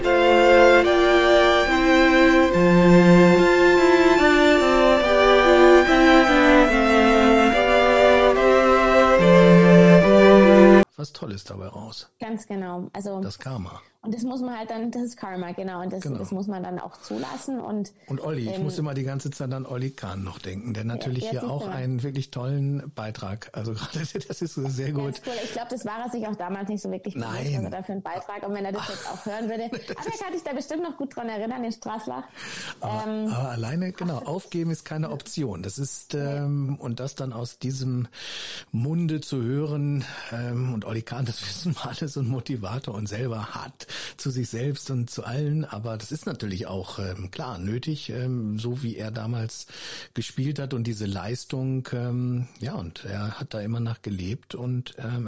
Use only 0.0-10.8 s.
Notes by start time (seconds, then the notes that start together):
0.00 A3 F4 C5 F5
0.84 A#3 D5 G5
1.66 C4 E4 C5
2.50 F3 F4 A5
3.38 F4
3.77 E4
4.18 D4 D5
4.60 C4
5.00 B3 G4 G5
5.44 F4
5.85 C4 E4 E5
6.27 B3 D4
6.68 A3 C4 F5
7.52 B3 G4 D5
8.35 C4 C5 E5
9.18 F3 A4 D5
10.01 G3 G4 B4
10.43 F4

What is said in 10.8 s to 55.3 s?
was Tolles dabei raus. Ganz genau. Also das Karma. Und das muss man halt dann, das ist Karma, genau. Und das, genau. das muss man dann auch zulassen. Und, und Olli, ähm, ich muss immer die ganze Zeit an Olli Kahn noch denken, der natürlich ja, hier auch einen wirklich tollen Beitrag, also gerade das ist sehr gut. Cool. Ich glaube, das war er sich auch damals nicht so wirklich Nein. bewusst, also dafür einen Beitrag. Und wenn er das jetzt auch hören würde, aber er kann sich da bestimmt noch gut dran erinnern, den Straßlach. Aber, ähm, aber alleine, genau, aufgeben ist keine Option. Das ist, ähm, und das dann aus diesem Munde zu hören, ähm, und Olli Kahn, das wissen wir alle, so ein Motivator und selber hart zu sich selbst und zu allen, aber das ist natürlich auch ähm, klar nötig, ähm, so wie er damals gespielt hat und diese Leistung, ähm, ja, und er hat da immer nachgelebt und ähm,